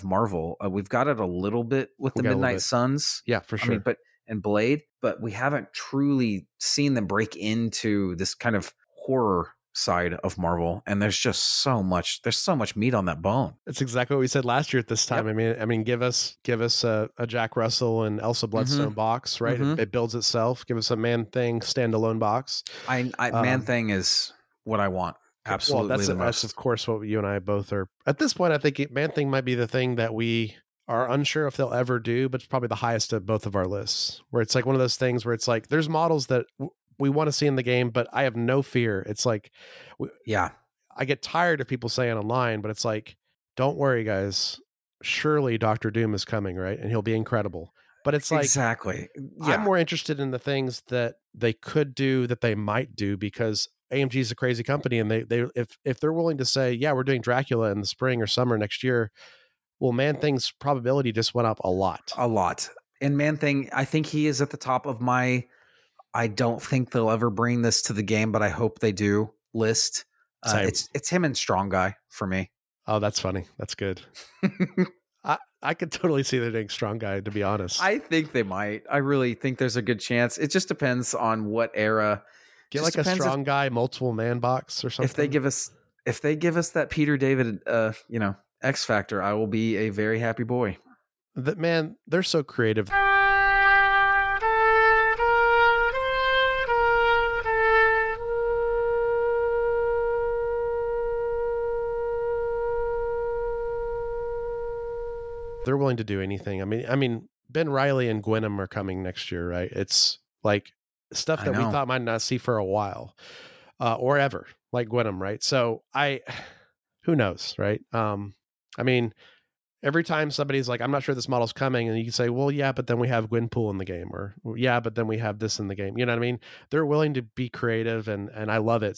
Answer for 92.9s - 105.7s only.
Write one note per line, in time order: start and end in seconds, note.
92.90 94.40 G4
94.41 95.16 A4
95.18 95.92 A#4
95.92 96.67 C5
96.67 97.42 A#4
97.44 98.17 A4
98.17 105.65 A#4